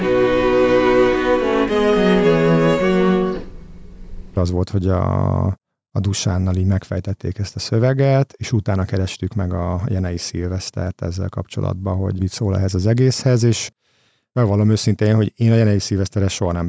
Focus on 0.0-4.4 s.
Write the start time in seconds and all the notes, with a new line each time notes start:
0.00 B2 D#4 F#4 B4
1.12 B3
1.40 A3 C#4
1.68 G#3 B3 G#4 D#5
1.96 F#3
2.22 E3 C#5
2.78 F#3 A#3 F#4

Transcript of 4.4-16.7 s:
az volt, hogy a, a Dusánnal így megfejtették ezt a szöveget, és utána kerestük meg a Jenei Szilvesztert ezzel kapcsolatban, hogy mit szól ehhez az egészhez, és megvallom őszintén, hogy én a Jenei Szilveszterre soha nem